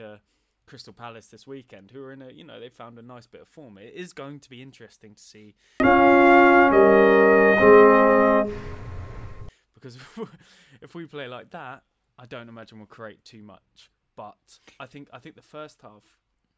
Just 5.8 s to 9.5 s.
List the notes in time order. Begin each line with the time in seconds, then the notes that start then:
5.80 C#4 F4 F5
6.71 G3 A#4 D#5
7.58 G#3 C4 G#4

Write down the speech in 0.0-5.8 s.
a Crystal Palace this weekend, who are in a you know they found a nice bit of form. It is going to be interesting to see